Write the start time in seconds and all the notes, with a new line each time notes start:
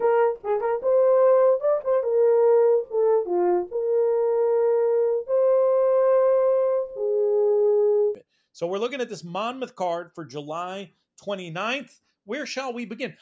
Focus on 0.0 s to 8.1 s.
0.00 A#4
0.43 G#4
0.60 A#4
0.82 C5
1.60 D5
1.83 C5
2.03 A#4
2.90 A4
3.25 F4
3.71 A#4
5.26 C5
6.95 G#4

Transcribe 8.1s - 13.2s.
it. So we're looking at this Monmouth card for July 29th. Where shall we begin?